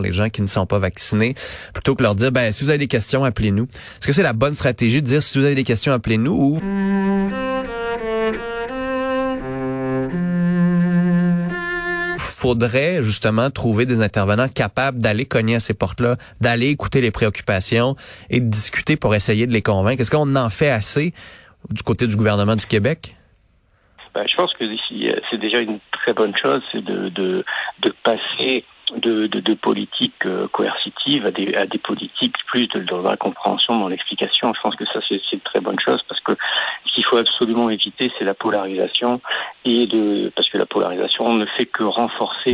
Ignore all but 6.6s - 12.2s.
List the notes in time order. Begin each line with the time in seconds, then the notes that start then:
6.60 G3
7.30 C4
7.65 A#3
7.99 A3
8.35 A#3
8.68 C4
9.39 C3
10.12 F3
11.49 F4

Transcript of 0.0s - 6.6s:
les gens qui ne sont pas vaccinés, plutôt que leur dire, ben si vous avez des questions, appelez-nous. Est-ce que c'est la bonne stratégie de dire, si vous avez des questions, appelez-nous, ou